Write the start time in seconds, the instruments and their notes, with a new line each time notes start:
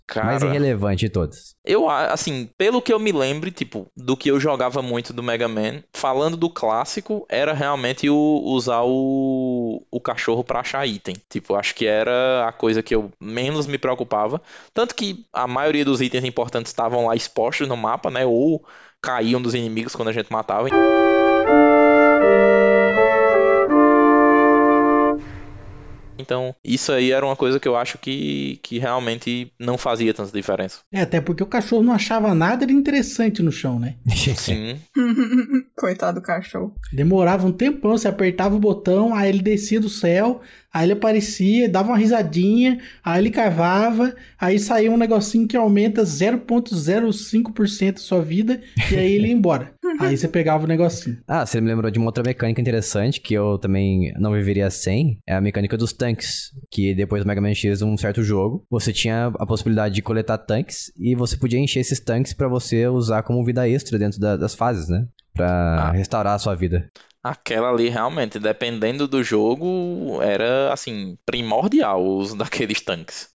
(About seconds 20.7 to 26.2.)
20.70 tuba E4, trombone G4, horn C#5, trumpet G5
21.44 tuba D4, trombone A4, horn D5, trumpet F5
22.19 tuba G3, trombone A#4, trumpet E5
22.94 tuba A3, trombone A4, horn C#5
23.32 trombone G4
23.67 tuba D4, trombone F4, horn A4, trumpet D5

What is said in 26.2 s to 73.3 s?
Então, isso aí era uma coisa que eu acho que, que realmente não fazia tanta diferença. É, até porque o cachorro não achava nada de interessante no chão, né? Sim. Coitado do cachorro. Demorava um tempão, você apertava o botão, aí ele descia do céu, aí ele aparecia, dava uma risadinha, aí ele cavava, aí saía um negocinho que aumenta 0.05% a sua vida, e aí ele ia embora. Aí você pegava o negocinho. Ah, você me lembrou de uma outra mecânica interessante que eu também não viveria sem. É a mecânica dos tanques. Que depois do Mega Man X, um certo jogo, você tinha a possibilidade de coletar tanques e você podia encher esses tanques pra você usar como vida extra dentro da- das fases, né? Pra Ah. restaurar a sua vida. Aquela ali, realmente, dependendo do jogo, era, assim, primordial o uso daqueles tanques.